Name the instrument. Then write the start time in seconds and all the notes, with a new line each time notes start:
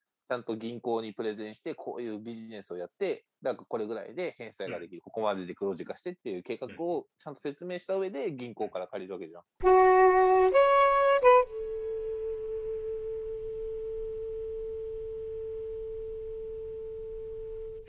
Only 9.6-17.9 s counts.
saxophone
9.63 F#4
10.51 C#5
11.21 B4
11.44 A4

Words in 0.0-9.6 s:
ちゃんと銀行にプレゼンして、こういうビジネスをやって、だからこれぐらいで返済ができる、ここまでで黒字化してっていう計画をちゃんと説明した上で銀行から借りるわけじゃん。